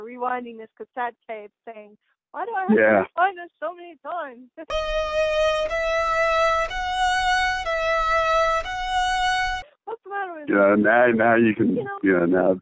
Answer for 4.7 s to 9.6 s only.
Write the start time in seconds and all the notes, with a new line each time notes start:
4.70 D#5
5.69 E5
6.69 F#5
7.65 E5
8.64 F#5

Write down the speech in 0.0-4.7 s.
rewinding this cassette tape saying, Why do I have Yeah. to rewind this so many times?